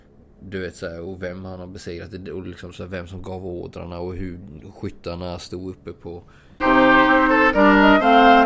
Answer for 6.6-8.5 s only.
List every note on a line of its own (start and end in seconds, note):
6.60 7.07 C3
6.60 7.53 D#4
6.60 7.29 G4
6.60 7.52 C5
7.07 7.54 C4
7.29 7.53 A4
7.53 7.99 G3
7.53 8.00 D4
7.53 8.00 A#4
7.53 7.77 D5
7.80 8.02 D#5
7.99 8.45 A3
7.99 8.45 C4
7.99 8.45 C5
7.99 8.45 F5